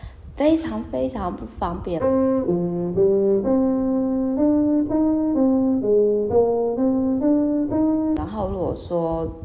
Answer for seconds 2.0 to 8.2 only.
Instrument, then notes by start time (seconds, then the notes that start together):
tuba
2.00 C4
2.46 F3
2.95 G3
3.44 C4
4.37 D4
4.89 D#4
5.34 C4
5.82 G#3
6.30 A#3
6.76 C4
7.20 D4
7.71 D#4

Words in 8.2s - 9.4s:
然后如果说